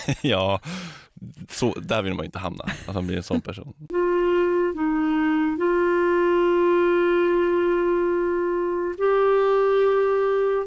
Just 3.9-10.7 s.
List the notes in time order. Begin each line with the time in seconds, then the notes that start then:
3.90 F4
4.74 D#4
5.57 F4
8.97 G4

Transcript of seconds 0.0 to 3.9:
ja, så, där vill man inte hamna, att man blir en sån person.